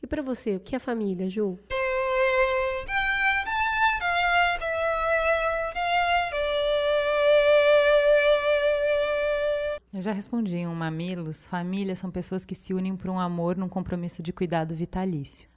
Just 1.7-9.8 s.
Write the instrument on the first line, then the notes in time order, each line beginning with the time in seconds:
violin
1.70 C5
2.87 G5
3.45 A5
4.00 F5
4.60 E5
5.74 F5
6.32 D5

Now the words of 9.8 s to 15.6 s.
Eu já respondi em um Mamilos. Família são pessoas que se unem por um amor num compromisso de cuidado vitalício.